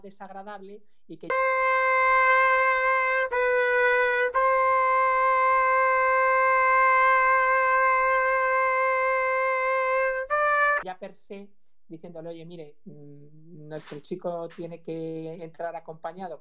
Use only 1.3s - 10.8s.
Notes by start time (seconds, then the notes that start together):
1.30 C5
3.31 B4
4.34 C5
10.29 D5